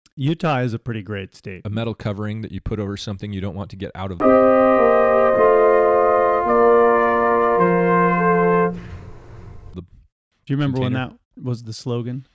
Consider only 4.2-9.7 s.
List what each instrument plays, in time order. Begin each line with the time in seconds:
4.20 tuba C4, trombone G4, horn C5, trumpet D#5
4.77 tuba A#3
5.34 tuba A3, trombone F4
6.44 tuba A#3, horn A#4, trumpet D5
7.57 tuba F3, trumpet C5
8.17 horn A4